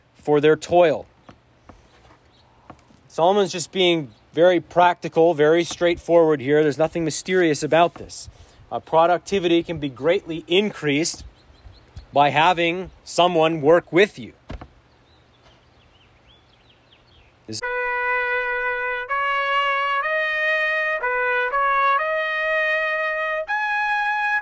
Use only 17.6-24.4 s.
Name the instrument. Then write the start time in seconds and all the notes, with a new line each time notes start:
trumpet
17.62 B4
19.08 C#5
20.02 D#5
21.01 B4
21.51 C#5
21.98 D#5
23.47 G#5